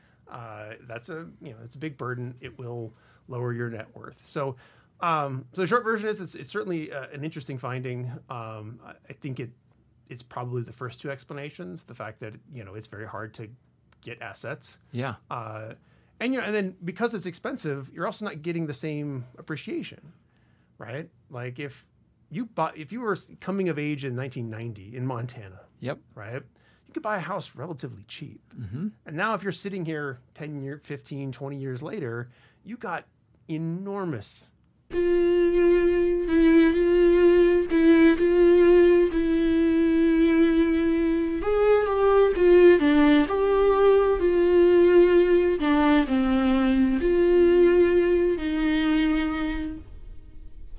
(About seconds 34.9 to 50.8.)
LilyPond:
\new Staff \with { instrumentName = "viola" } { \time 4/4 \tempo 4 = 129 f'2. e'4 | f'2 e'4 f'4~ | f'4 e'2.~ | e'2 gis'4 g'4 |
f'4 d'4 g'2 | f'2. d'4 | c'2 f'2~ | f'4 dis'2. | }